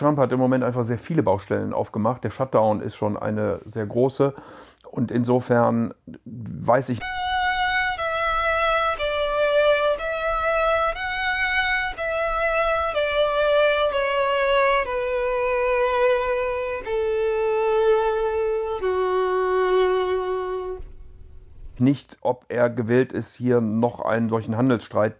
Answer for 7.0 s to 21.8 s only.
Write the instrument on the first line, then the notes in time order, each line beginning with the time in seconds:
violin
7.00 F#5
7.97 E5
8.98 D5
9.99 E5
10.94 F#5
11.97 E5
12.94 D5
13.92 C#5
14.85 B4
16.85 A4
18.80 F#4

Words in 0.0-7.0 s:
Trump hat im Moment einfach sehr viele Baustellen aufgemacht. Der Shutdown ist schon eine sehr große Und insofern weiß ich